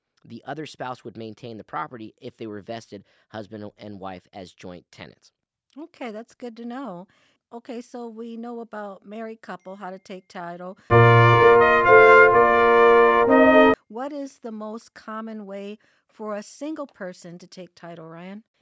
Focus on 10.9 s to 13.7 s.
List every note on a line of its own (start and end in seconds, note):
10.90 11.37 A#2
10.90 13.27 F4
10.90 11.85 A#4
10.90 11.59 D5
11.39 11.87 A#3
11.59 11.83 D#5
11.84 12.32 A3
11.84 12.32 C5
11.84 12.32 F5
12.32 13.26 A#3
12.32 13.52 A#4
12.32 13.28 D5
13.26 13.73 C4
13.26 13.74 D#4
13.26 13.74 D#5
13.52 13.74 A4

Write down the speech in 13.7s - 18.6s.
What is the most common way for a single person to take title, Ryan?